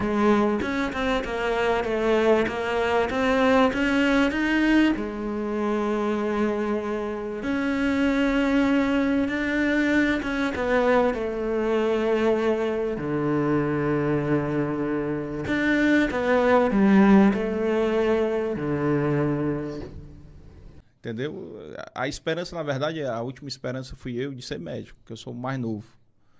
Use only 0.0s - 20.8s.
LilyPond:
\new Staff \with { instrumentName = "cello" } { \time 4/4 \tempo 4 = 97 gis4 cis'8 c'8 ais4 a4 | ais4 c'4 cis'4 dis'4 | gis1 | cis'2. d'4~ |
d'8 cis'8 b4 a2~ | a4 d2.~ | d4 d'4 b4 g4 | a2 d2 | }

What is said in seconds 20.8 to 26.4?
entendeu? A esperança, na verdade, a última esperança fui eu de ser médico, porque eu sou o mais novo